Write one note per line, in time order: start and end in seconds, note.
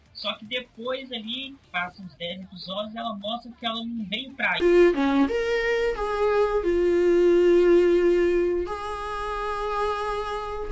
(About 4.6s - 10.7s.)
4.60 4.93 F4
4.93 5.28 C#4
5.28 5.95 A#4
5.95 6.63 G#4
6.63 8.66 F4
8.66 10.70 G#4